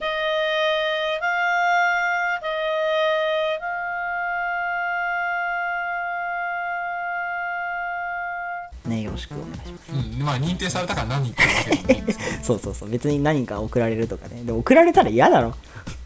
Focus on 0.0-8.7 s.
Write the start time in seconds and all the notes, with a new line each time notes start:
0.00 D#5
1.20 F5
2.41 D#5
3.59 F5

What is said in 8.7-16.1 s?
ね、よろしくお願いします。うん、まあ、認定されたから何人かわけど、 そうそうそう。別に何か送られるとかね。でも送られたら嫌だろ。